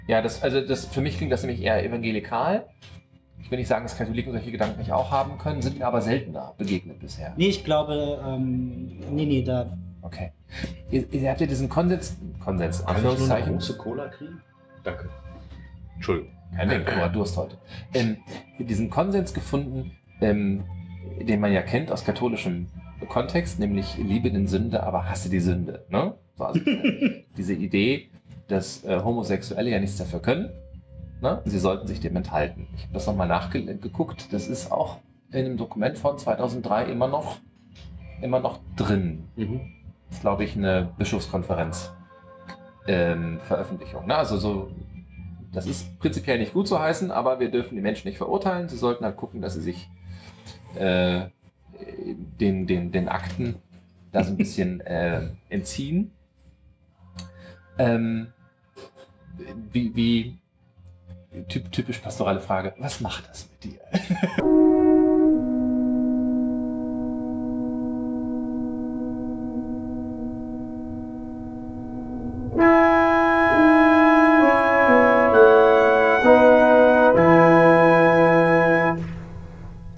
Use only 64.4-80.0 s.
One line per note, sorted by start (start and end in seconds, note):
64.40 72.57 D#4
64.40 65.32 D#4
64.40 65.31 F#4
64.40 72.58 F#5
65.31 72.56 B3
65.31 74.39 B4
72.56 73.47 E4
72.56 76.21 E4
72.56 75.32 G#5
73.53 74.42 D#4
74.39 74.87 C#4
74.39 76.21 C#5
74.87 75.31 B3
75.31 76.22 A3
75.31 77.14 F#5
76.22 77.13 B3
76.22 77.14 D#4
76.22 78.97 B4
77.14 78.96 E3
77.14 78.96 E4
77.14 78.97 G#5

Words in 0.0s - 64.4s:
Ja, das, also das, für mich klingt das nämlich eher evangelikal. Ich will nicht sagen, dass Katholiken solche Gedanken nicht auch haben können, sind mir aber seltener begegnet bisher. Nee, ich glaube, ähm, nee, nee, da. Okay. Ihr, ihr habt ja diesen Konsens, Konsens, Darf ich nur eine Anführungszeichen. große Cola kriegen? Danke. Entschuldigung. Kein Ding, mal, Durst heute. Ähm, diesen Konsens gefunden, ähm, den man ja kennt aus katholischem Kontext, nämlich liebe den Sünde, aber hasse die Sünde. Ne? So, also diese, diese Idee, dass äh, Homosexuelle ja nichts dafür können. Ne? Sie sollten sich dem enthalten. Ich habe das nochmal nachgeguckt. Das ist auch in einem Dokument von 2003 immer noch, immer noch drin. Mhm. Das ist, glaube ich, eine Bischofskonferenz ähm, Veröffentlichung. Ne? Also so, das ist prinzipiell nicht gut zu heißen, aber wir dürfen die Menschen nicht verurteilen. Sie sollten halt gucken, dass sie sich äh, den, den, den Akten da so ein bisschen äh, entziehen. Ähm, wie, wie typ, typisch pastorale Frage, was macht das mit dir?